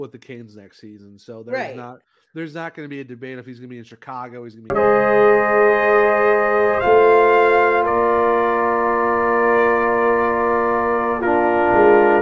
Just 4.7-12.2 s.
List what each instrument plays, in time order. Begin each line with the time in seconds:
4.70 tuba G#3, trombone G#4, trumpet D#5
4.76 horn C5
6.80 tuba A3, trombone F4, trumpet F5
7.84 tuba A#3, horn A#4, trumpet D5
11.20 trombone D4, horn F4, trumpet A#4
11.73 tuba G#3